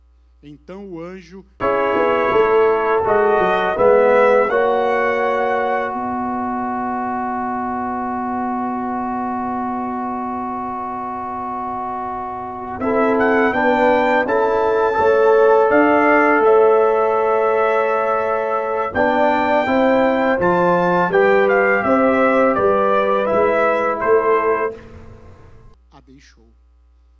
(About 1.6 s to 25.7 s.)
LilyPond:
<<
  \new Staff \with { instrumentName = "trumpet" } { \time 4/4 \tempo 4 = 83 cis''2 dis''4 e''4 | fis''2 dis''2~ | dis''1~ | dis''2.~ dis''8 e''8 |
fis''8 g''4 a''2 f''8~ | f''8 e''2.~ e''8 | g''2 a''4 g''8 f''8 | e''4 d''4 e''4 c''4 | }
  \new Staff \with { instrumentName = "horn" } { \time 4/4 gis'4 a'2 b'4 | cis''2 b'2~ | b'1~ | b'2.~ b'8 a'8~ |
a'8 b'4 a'4 cis''4 d''8~ | d''8 cis''2.~ cis''8 | d''4 c''2 b'4 | c''4 b'2 a'4 | }
  \new Staff \with { instrumentName = "trombone" } { \time 4/4 e'2 fis'4 b4 | fis'1~ | fis'1~ | fis'2.~ fis'8 e'8~ |
e'8 d'4 e'4 a'4.~ | a'1 | d'4 e'4 f'4 g'4~ | g'2 e'2 | }
  \new Staff \with { instrumentName = "tuba" } { \time 4/4 cis'8 b8 a4 gis8 fis8 gis4 | ais2 b2~ | b1~ | b2.~ b8 c'8~ |
c'8 b4 cis'4 a4 d'8~ | d'8 a2.~ a8 | b4 c'4 f4 g4 | c'4 g4 gis4 a4 | }
>>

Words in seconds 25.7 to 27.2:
a deixou.